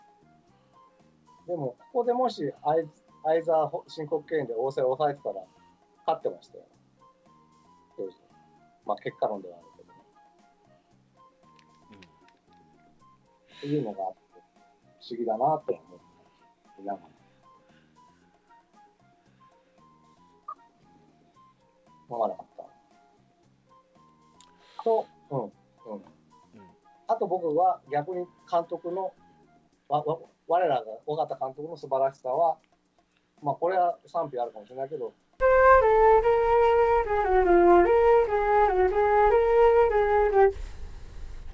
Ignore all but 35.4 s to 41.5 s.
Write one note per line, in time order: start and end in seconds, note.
35.40 35.81 C5
35.81 36.22 A4
36.22 37.04 A#4
37.05 37.24 G#4
37.24 37.44 F#4
37.44 37.85 F4
37.85 38.26 A#4
38.27 38.68 G#4
38.68 38.88 F#4
38.91 39.30 G#4
39.30 39.89 A#4
39.89 40.31 G#4
40.31 40.52 G4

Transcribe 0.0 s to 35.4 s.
でも、ここでもし相相沢申告敬遠で大瀬を抑えてたら、勝ってましたよ。まあ、結果論ではあるっていうのがあって、不思議だなとは思って見ながら。飲まなかった。と、うん、うん。あと僕は逆に監督の、わわ我らが尾形監督の素晴らしさは、まあこれは賛否あるかもしれないけど、